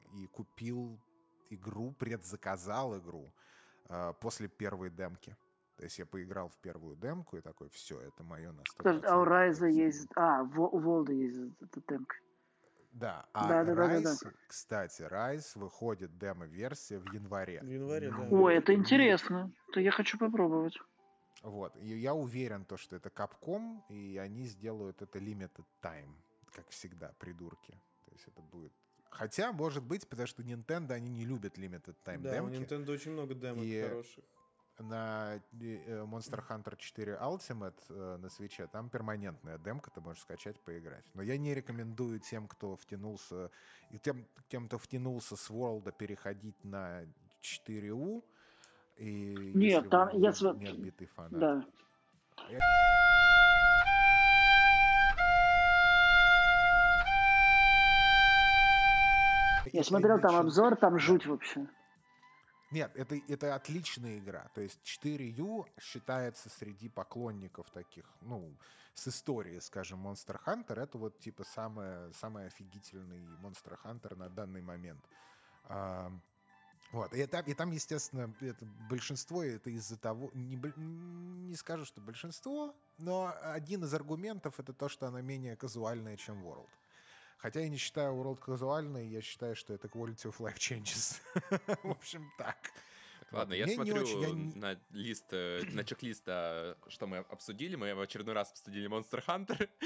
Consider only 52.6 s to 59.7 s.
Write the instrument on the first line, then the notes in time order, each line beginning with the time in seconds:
oboe
52.60 F5
53.85 G5
55.17 F5
57.05 G5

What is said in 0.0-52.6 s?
и купил игру, предзаказал игру э, после первой демки. То есть я поиграл в первую демку и такой, все, это мое на 100%. Подожди, А у Райза есть... А, у Волда есть эта темка. Да, а Да, да, да, да, да. Rise, кстати, Rise выходит демо-версия в январе. В январе, да. Ой, это интересно. То я хочу попробовать. Вот. И я уверен, то, что это Capcom, и они сделают это limited time, как всегда, придурки. То есть это будет... Хотя, может быть, потому что Nintendo, они не любят limited time Да, у демки. Nintendo очень много демок И- хороших. На э, Monster Hunter 4 Ultimate э, на свече там перманентная демка, ты можешь скачать, поиграть. Но я не рекомендую тем, кто втянулся, и тем, тем кто втянулся с World, переходить на 4U. И Нет, там- я св- не отбитый фанат. Да. Я,